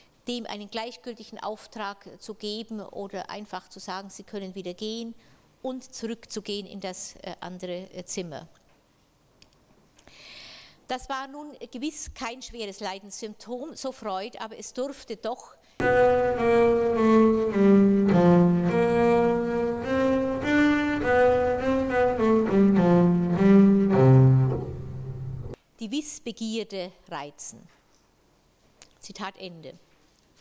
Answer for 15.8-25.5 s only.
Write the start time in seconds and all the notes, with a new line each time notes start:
15.80 B3
16.38 A#3
16.96 A3
17.52 G3
18.12 F3
18.69 A#3
19.83 C4
20.43 D4
21.02 B3
21.60 C4
21.89 B3
22.18 A3
22.49 G3
22.77 F3
23.36 G3
23.94 C3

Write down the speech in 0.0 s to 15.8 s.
dem einen gleichgültigen Auftrag zu geben oder einfach zu sagen, sie können wieder gehen und zurückzugehen in das äh, andere äh, Zimmer. Das war nun gewiss kein schweres Leidenssymptom, so Freud, aber es durfte doch